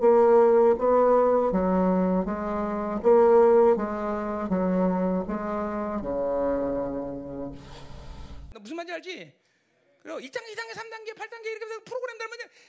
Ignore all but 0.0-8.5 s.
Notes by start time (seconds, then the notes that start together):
0.00 A#3
0.78 B3
1.52 F#3
2.25 G#3
3.02 A#3
3.76 G#3
4.49 F#3
5.27 G#3
6.01 C#3